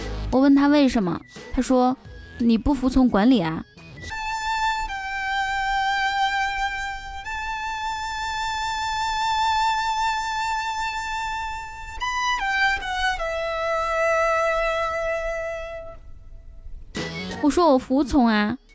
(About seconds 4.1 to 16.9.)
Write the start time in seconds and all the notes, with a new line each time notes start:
4.10 A5
4.88 G5
7.24 A5
12.00 B5
12.39 G5
12.81 F#5
13.18 E5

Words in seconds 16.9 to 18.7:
我说：“我服从啊。”